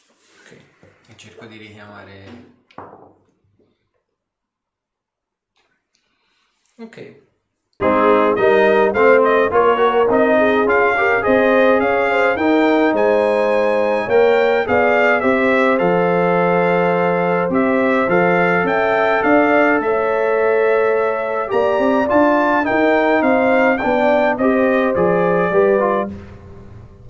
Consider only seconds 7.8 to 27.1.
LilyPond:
<<
  \new Staff \with { instrumentName = "trumpet" } { \time 4/4 \tempo 4 = 105 gis'4 dis''4 f''8 dis''8 cis''4 | dis''4 f''4 dis''4 f''4 | g''4 gis''2 g''4 | f''4 e''4 f''2~ |
f''4 e''4 f''4 g''4 | f''4 e''2. | ais''4 a''4 g''4 f''4 | g''4 dis''4 d''2 | }
  \new Staff \with { instrumentName = "horn" } { \time 4/4 dis'4 ais'4 c''4 ais'4~ | ais'8 gis'4 ais'8 c''4 cis''8 c''8 | ais'4 c''2 cis''4 | d''4 c''2.~ |
c''2. e''4 | d''4 cis''2. | d''2 ais'4 c''4 | d''4 c''2 b'4 | }
  \new Staff \with { instrumentName = "trombone" } { \time 4/4 c'4 dis'4 c'4 f'8 fis'8 | dis'4 f'8 g'8 gis'2 | dis'2. ais'4 | gis'4 g'4 a'2~ |
a'4 g'4 a'2~ | a'1 | g'4 f'4 dis'2 | d'4 g'4 gis'4 g'8 f'8 | }
  \new Staff \with { instrumentName = "tuba" } { \time 4/4 gis4 g4 a4 ais4 | c'4 cis'4 c'4 cis'4 | dis'4 gis2 ais4 | b4 c'4 f2~ |
f4 c'4 f4 cis'4 | d'4 a2. | ais8 c'8 d'4 dis'4 c'4 | b4 c'4 f4 g4 | }
>>